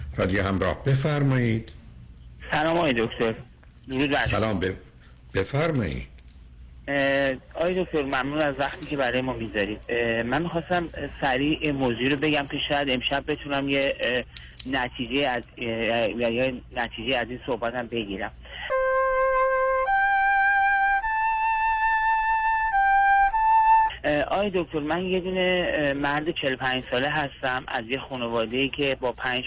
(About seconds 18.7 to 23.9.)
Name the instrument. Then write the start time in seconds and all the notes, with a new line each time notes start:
flute
18.70 C5
19.85 G5
21.01 A5
22.71 G5
23.32 A5